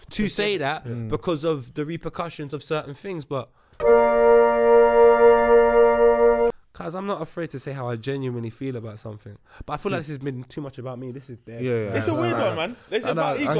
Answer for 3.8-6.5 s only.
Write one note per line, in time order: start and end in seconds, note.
3.80 6.50 A#3
3.80 6.49 A#4
3.80 6.49 D5
3.80 6.50 F5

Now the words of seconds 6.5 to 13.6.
Cause I'm not afraid to say how I genuinely feel about something, but I feel like this has been too much about me. This is dead. Yeah, yeah. It's a weird one, man. It's I know, about I egos.